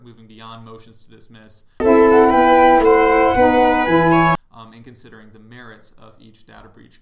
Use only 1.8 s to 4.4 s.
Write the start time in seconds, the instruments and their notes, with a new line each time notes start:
1.80 tuba C4, saxophone E4, viola A4, flute E5
2.10 flute F#5
2.29 tuba B3, viola B4, flute G5
2.79 tuba A3, viola C5, flute F#5
3.35 tuba B3, saxophone D#4, viola B4
3.85 tuba E3, saxophone E4, flute G#5
4.11 viola C#5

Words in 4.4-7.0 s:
um, and considering the merits of each data breach